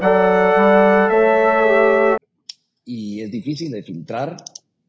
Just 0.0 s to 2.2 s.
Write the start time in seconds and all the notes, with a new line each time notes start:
0.00 F#3 A4 D5 F#5
0.55 G3
1.09 A3 C#5 E5
1.65 G4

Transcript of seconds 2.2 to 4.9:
y es difícil de filtrar.